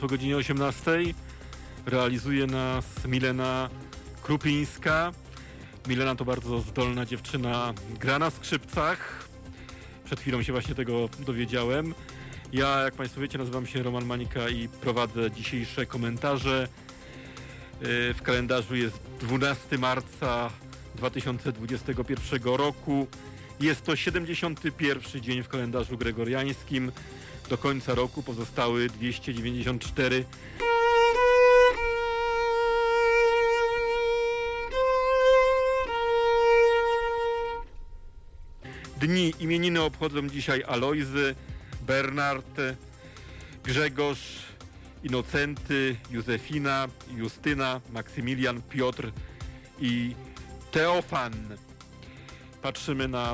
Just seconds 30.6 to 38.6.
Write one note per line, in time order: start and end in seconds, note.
30.60 31.14 A#4
31.14 31.73 B4
31.75 34.69 A#4
34.71 35.86 C5
35.86 37.62 A#4